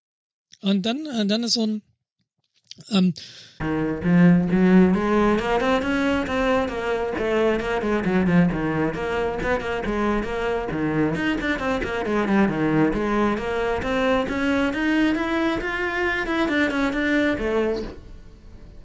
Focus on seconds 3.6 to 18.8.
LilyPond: \new Staff \with { instrumentName = "cello" } { \time 4/4 \tempo 4 = 135 dis4 f4 fis4 gis4 | ais8 c'8 cis'4 c'4 ais4 | a4 ais8 gis8 fis8 f8 dis4 | ais4 b8 ais8 gis4 ais4 |
dis4 dis'8 d'8 c'8 ais8 gis8 g8 | dis4 gis4 ais4 c'4 | cis'4 dis'4 e'4 f'4~ | f'8 e'8 d'8 cis'8 d'4 a4 | }